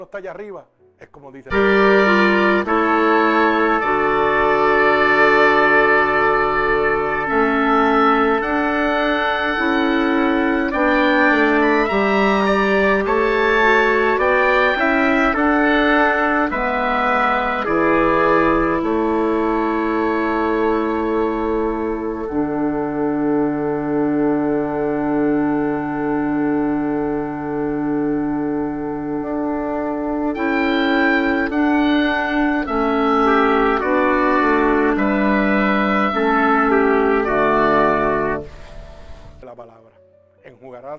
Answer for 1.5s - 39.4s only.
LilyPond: <<
  \new Staff \with { instrumentName = "oboe" } { \time 4/4 \tempo 4 = 52 d''4 cis''4 d''2~ | d''4 e''4 fis''2 | g''8. b''16 ais''4 a''4 g''4 | fis''4 e''4 d''4 cis''4~ |
cis''2 fis''2~ | fis''1~ | fis''4 g''4 fis''4 e''4 | d''4 e''2 d''4 | }
  \new Staff \with { instrumentName = "trumpet" } { \time 4/4 ais'4 a'2.~ | a'1 | d''4 e''8 d''8 cis''4 d''8 e''8 | a'4 b'4 gis'4 a'4~ |
a'1~ | a'1~ | a'2.~ a'8 g'8 | fis'4 b'4 a'8 g'8 fis'4 | }
  \new Staff \with { instrumentName = "clarinet" } { \time 4/4 g'8 f'8 e'4 fis'2~ | fis'4 cis'4 d'4 e'4 | d'4 g'4. fis'4 e'8 | d'4 b4 e'2~ |
e'2 d'2~ | d'1~ | d'4 e'4 d'4 cis'4 | d'2 cis'4 a4 | }
  \new Staff \with { instrumentName = "bassoon" } { \time 4/4 g4 a4 d2~ | d4 a4 d'4 cis'4 | b8 a8 g4 a4 b8 cis'8 | d'4 gis4 e4 a4~ |
a2 d2~ | d1 | d'4 cis'4 d'4 a4 | b8 a8 g4 a4 d4 | }
>>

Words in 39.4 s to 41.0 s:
la palabra. Enjugará